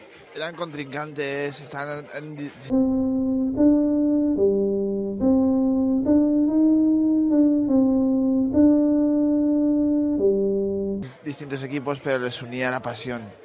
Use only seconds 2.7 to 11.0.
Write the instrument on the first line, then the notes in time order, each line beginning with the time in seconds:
tuba
2.70 C4
3.56 D4
4.36 G3
5.20 C4
6.05 D4
6.47 D#4
7.30 D4
7.67 C4
8.53 D4
10.18 G3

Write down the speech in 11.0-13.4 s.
distintos equipos, pero les unía la pasión,